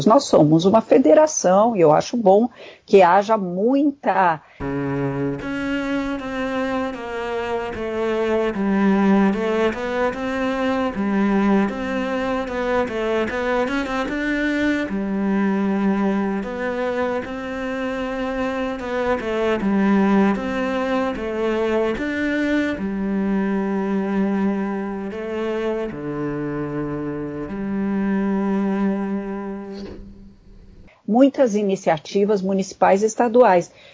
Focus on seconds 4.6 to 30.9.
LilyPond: \new Staff \with { instrumentName = "cello" } { \time 4/4 \tempo 4 = 76 cis4 cis'4 c'4 ais4 | a4 g4 a8 b8 c'4 | g4 c'4 b8 a8 b8 cis'16 c'16 | d'4 g2 b4 |
c'2 b8 a8 g4 | c'4 a4 d'4 g4~ | g2 a4 d4~ | d4 g2. | }